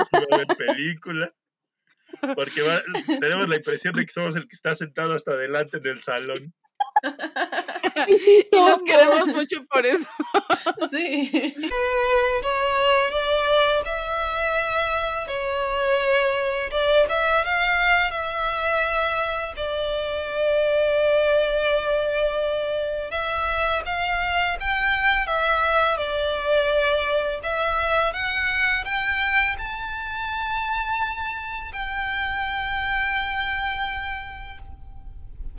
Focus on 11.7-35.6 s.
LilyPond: \new Staff \with { instrumentName = "violin" } { \time 4/4 \tempo 4 = 84 b'4 cis''4 d''4 e''4~ | e''4 cis''2 d''8 e''8 | f''4 e''2 d''4~ | d''1 |
e''4 f''4 g''4 e''4 | d''2 e''4 fis''4 | g''4 a''2. | g''1 | }